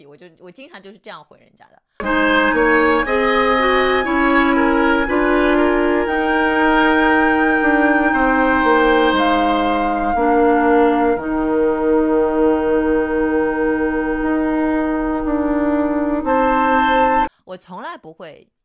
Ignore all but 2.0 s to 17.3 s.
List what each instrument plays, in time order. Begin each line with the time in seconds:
2.00 bassoon G#3, clarinet D#4, oboe C5, flute G#5
2.53 bassoon A#3, oboe C#5
3.05 bassoon C4, clarinet G#4, oboe D#5
3.58 clarinet F#4
4.03 bassoon C#4, clarinet E4, oboe C#5
4.56 oboe A#4
5.07 bassoon D4, clarinet F4, oboe B4
5.57 oboe A#4
6.06 bassoon D#4, clarinet D#4, flute G5
7.61 bassoon D4
8.12 bassoon C4, oboe C5
8.63 bassoon A#3
9.12 bassoon G#3, flute F5
10.14 bassoon A#3, clarinet D4, oboe A#4
11.15 bassoon D#3, clarinet D#4, flute G5
14.22 bassoon D#4
15.25 bassoon D4
16.23 bassoon C4, oboe C5, flute A5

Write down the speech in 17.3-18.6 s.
我从来不会